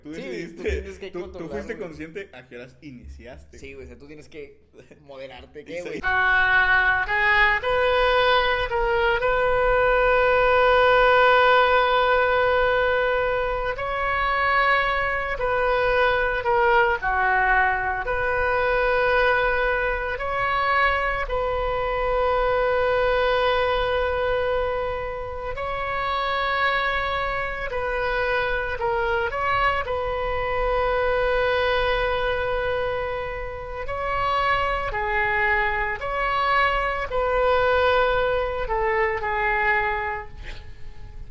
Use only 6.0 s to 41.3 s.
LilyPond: \new Staff \with { instrumentName = "oboe" } { \time 4/4 \tempo 4 = 56 fis'4 gis'8 b'4 ais'8 b'4~ | b'2.~ b'16 cis''8.~ | cis''8. b'4 ais'8 fis'4 b'8.~ | b'4~ b'16 cis''4 b'4.~ b'16~ |
b'2~ b'16 cis''4.~ cis''16~ | cis''16 b'4 ais'8 cis''8 b'4.~ b'16~ | b'2 cis''4 gis'4 | cis''4 b'4. a'8 gis'4 | }